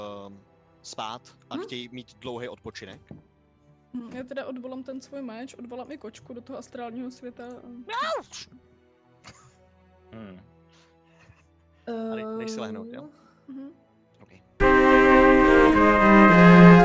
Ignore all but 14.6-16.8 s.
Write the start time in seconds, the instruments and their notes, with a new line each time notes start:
14.60 cello C4 D#4, trumpet G4, flute C5
15.44 cello A#3
15.74 cello G#3, trumpet C5, flute D#5
16.00 cello G3
16.29 cello F3 G#4
16.75 flute F5